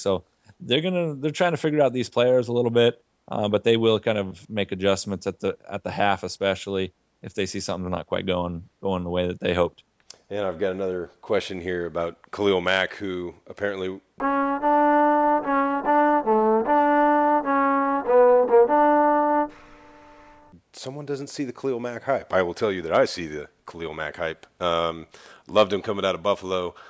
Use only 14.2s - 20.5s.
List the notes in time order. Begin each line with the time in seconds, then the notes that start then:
14.20 C#4
14.61 D4
15.43 C#4
15.85 D4
16.24 A3
16.66 D4
17.43 C#4
18.06 B3
18.49 A#3
18.67 D4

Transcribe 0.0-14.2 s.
so they're gonna they're trying to figure out these players a little bit. Uh, but they will kind of make adjustments at the at the half, especially if they see something not quite going going the way that they hoped. And I've got another question here about Khalil Mack, who apparently